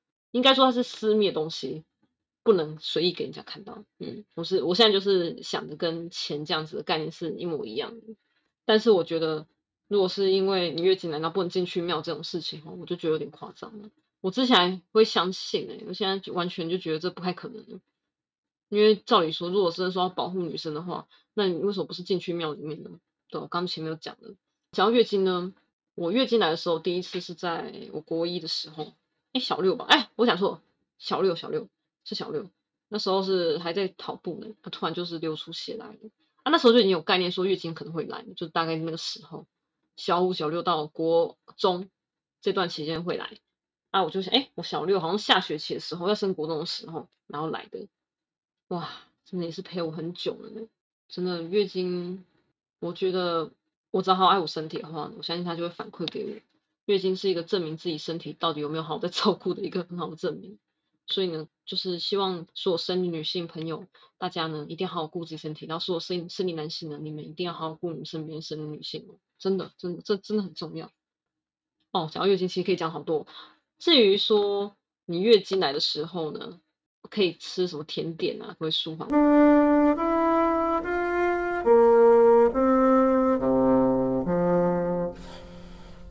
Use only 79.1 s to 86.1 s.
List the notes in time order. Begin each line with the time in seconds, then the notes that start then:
79.10 D4
79.96 E4
80.83 F4
81.64 A#3
82.52 C4
83.38 C3
84.25 F3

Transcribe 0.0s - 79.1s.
应该说它是私密的东西，不能随意给人家看到。嗯，我是我现在就是想的跟钱这样子的概念是一模一样的。但是我觉得，如果是因为你月经难道不能进去庙这种事情哦，我就觉得有点夸张了。我之前会相信哎，我现在完全就觉得这不太可能了。因为照理说，如果真的说要保护女生的话，那你为什么不是进去庙里面呢？对，我刚前面有讲的。讲到月经呢，我月经来的时候，第一次是在我国一的时候，哎，小六吧？哎，我讲错，小六，小六是小六。那时候是还在跑步呢，突然就是流出血来了。啊，那时候就已经有概念说月经可能会来，就大概那个时候，小五、小六到国中这段期间会来。啊，我就想，哎，我小六好像下学期的时候要升国中的时候，然后来的。哇，真的也是陪我很久了呢。真的月经，我觉得我只要好好爱我身体的话，我相信它就会反馈给我。月经是一个证明自己身体到底有没有好在照顾的一个很好的证明。所以呢，就是希望所有生理女性朋友，大家呢一定要好好顾自己身体。然后所有生生理男性呢，你们一定要好好顾你们身边生理女性哦。真的，真的，这真的很重要。哦，讲到月经，其实可以讲好多。至于说你月经来的时候呢？可以吃什么甜点啊？会舒缓。